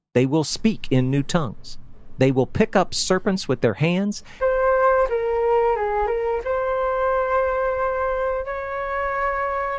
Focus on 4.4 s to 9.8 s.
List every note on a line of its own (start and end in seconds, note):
4.40 5.07 C5
5.09 5.76 A#4
5.76 6.07 G#4
6.07 6.40 A#4
6.44 8.45 C5
8.45 9.78 C#5